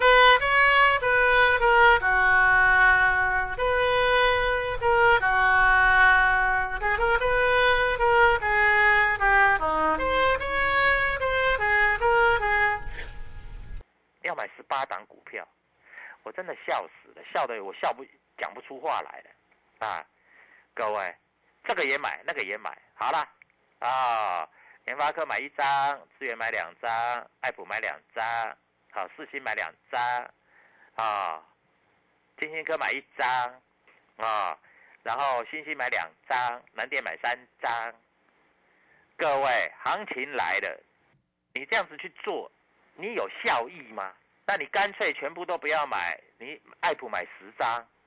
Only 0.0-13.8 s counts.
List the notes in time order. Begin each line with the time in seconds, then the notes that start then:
0.00 B4
0.39 C#5
1.01 B4
1.60 A#4
2.00 F#4
3.57 B4
4.81 A#4
5.20 F#4
6.80 G#4
6.98 A#4
7.20 B4
7.98 A#4
8.41 G#4
9.19 G4
9.59 D#4
9.98 C5
10.39 C#5
11.20 C5
11.58 G#4
12.00 A#4
12.40 G#4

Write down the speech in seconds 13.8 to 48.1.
要买十八档股票，我真的笑死了，笑得我笑不讲不出话来了啊！各位，这个也买，那个也买，好了啊！联发科买一张，资源买两张，爱普买两张，好，四星买两张啊，金星科买一张，啊，然后星星买两张，南电买三张。各位，行情来了，你这样子去做，你有效益吗？那你干脆全部都不要买，你爱普买十张，